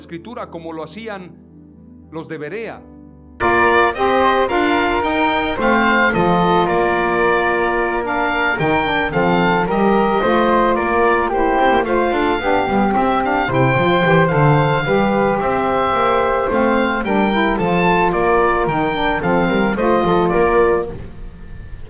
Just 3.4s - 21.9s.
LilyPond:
<<
  \new Staff \with { instrumentName = "oboe" } { \time 4/4 \tempo 4 = 110 d''4 dis''4 f''4 g''4 | f''4 dis''4 d''2~ | d''8 f''4 g''4 f''4 dis''8~ | dis''4. d''4 c''4 f''8~ |
f''4. e''8 f''8 g''4. | f''2 e''2 | f''4 g''4 a''4 d''4 | g''4 f''4 dis''4 d''4 | }
  \new Staff \with { instrumentName = "flute" } { \time 4/4 ais'4 c''4 ais'2 | c''4 a'4 ais'2~ | ais'2~ ais'8 a'4 ais'8~ | ais'8 c''4 ais'4 g'4 c''8 |
a'8 g'2 c''4.~ | c''4 b'4 c''2~ | c''4 ais'4 a'4 ais'4~ | ais'4 a'8 ais'8 c''8 a'8 ais'4 | }
  \new Staff \with { instrumentName = "saxophone" } { \time 4/4 f'4 g'4 f'4 dis'4 | c'4 f'2.~ | f'8 d'4 dis'8 d'8 c'4 g'8~ | g'8 f'2 e'4 f'8~ |
f'8 d'8 b8 c'8 d'8 e'8 f'8 g'8 | a'4 g'2. | c'4 d'8 e'8 f'2 | dis'8 d'8 c'4 f'2 | }
  \new Staff \with { instrumentName = "double bass" } { \time 4/4 ais4 c'4 d'4 dis'4 | a4 f4 ais2~ | ais4. dis4 f4 g8~ | g8 a4 ais4. c'16 ais16 a8 |
d'8 b8 g8 c'4 c8 f8 e8 | d4 g4 c'4 ais4 | a4 g4 f4 ais4 | dis4 f8 g8 a8 f8 ais4 | }
>>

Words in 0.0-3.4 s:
escritura como lo hacían los de Berea